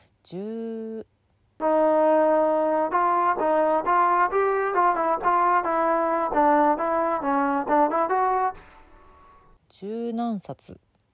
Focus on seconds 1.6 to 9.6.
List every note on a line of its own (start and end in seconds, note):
1.60 2.91 D#4
2.91 3.36 F4
3.39 3.84 D#4
3.85 4.30 F4
4.31 4.74 G4
4.74 4.95 F4
4.95 5.18 E4
5.24 5.64 F4
5.64 6.31 E4
6.33 6.77 D4
6.77 7.21 E4
7.21 7.66 C#4
7.68 7.90 D4
7.90 8.09 E4
8.09 8.54 F#4